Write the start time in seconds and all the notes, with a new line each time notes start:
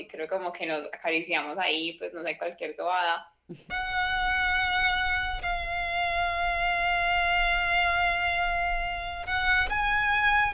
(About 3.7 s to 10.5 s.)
3.70 F#5
5.42 F5
9.26 F#5
9.69 G#5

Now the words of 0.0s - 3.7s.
y creo como que nos acariciamos ahí, pues, no sé, cualquier sobada.